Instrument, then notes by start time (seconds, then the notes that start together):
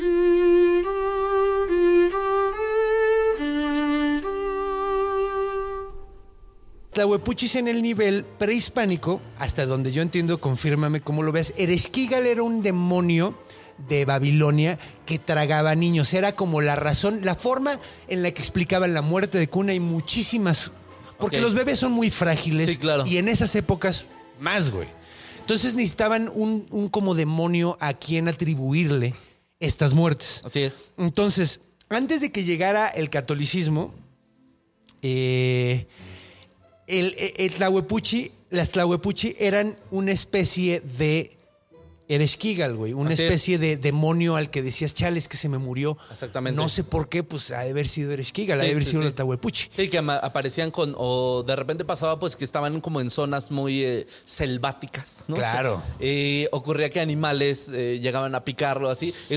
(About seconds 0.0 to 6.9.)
viola
0.00 F4
0.83 G4
1.68 F4
2.11 G4
2.52 A4
3.37 D4
4.22 G4